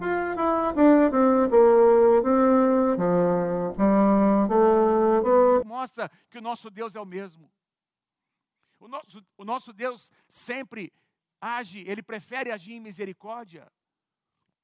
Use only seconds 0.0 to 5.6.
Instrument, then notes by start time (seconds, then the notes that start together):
bassoon
0.00 F4
0.36 E4
0.75 D4
1.11 C4
1.50 A#3
2.22 C4
2.97 F3
3.77 G3
4.48 A3
5.22 B3